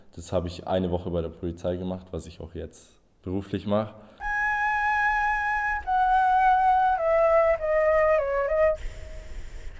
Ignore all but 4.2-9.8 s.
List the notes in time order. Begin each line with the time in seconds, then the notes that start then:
4.20 G#5
5.84 F#5
6.97 E5
7.59 D#5
8.18 C#5
8.47 D#5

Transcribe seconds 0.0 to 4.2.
Das habe ich eine Woche bei der Polizei gemacht, was ich auch jetzt beruflich mache.